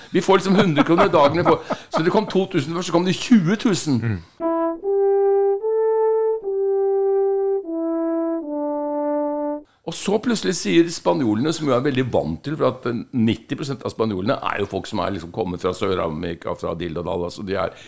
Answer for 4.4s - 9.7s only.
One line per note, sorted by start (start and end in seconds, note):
4.40 4.80 E4
4.82 5.60 G4
5.60 6.40 A4
6.42 7.63 G4
7.63 8.41 E4
8.41 9.62 D4